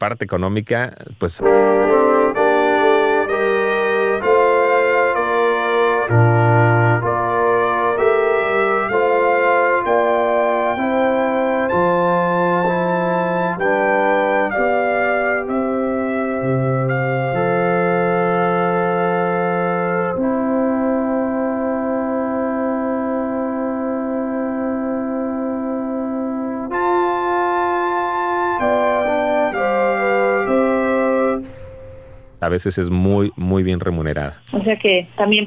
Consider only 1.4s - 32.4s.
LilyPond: <<
  \new Staff \with { instrumentName = "trumpet" } { \time 4/4 \tempo 4 = 64 g'4 d''4 dis''4 f''4 | d''4 ais'4 d''4 e''4 | f''4 g''2 a''4~ | a''4 g''4 f''4 e''4~ |
e''8 f''2.~ f''8 | g''1~ | g''2. a''4~ | a''4 g''4 f''4 e''4 | }
  \new Staff \with { instrumentName = "horn" } { \time 4/4 d'4 g'4 ais'4 c''4 | ais'4 f'4 ais'2 | c''4 d''4 c''2~ | c''4 b'4 d''4 c''4~ |
c''1~ | c''1~ | c''1~ | c''4 d''4 c''8 b'8 c''4 | }
  \new Staff \with { instrumentName = "trombone" } { \time 4/4 ais8 c'8 d'4 g'4 f'4~ | f'4 d'4 f'4 g'4 | f'2 e'4 f'4 | e'4 d'4 g'2~ |
g'4 a'2. | e'1~ | e'2. f'4~ | f'4. d'8 g'2 | }
  \new Staff \with { instrumentName = "tuba" } { \time 4/4 g8 a8 ais8 a8 g4 a4 | ais4 ais,4 ais4 a8 g8 | a4 ais4 c'4 f4~ | f4 g4 b4 c'4 |
c4 f2. | c'1~ | c'2. f'4~ | f'4 b4 g4 c'4 | }
>>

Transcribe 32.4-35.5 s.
a veces es muy, muy bien remunerada. O sea que también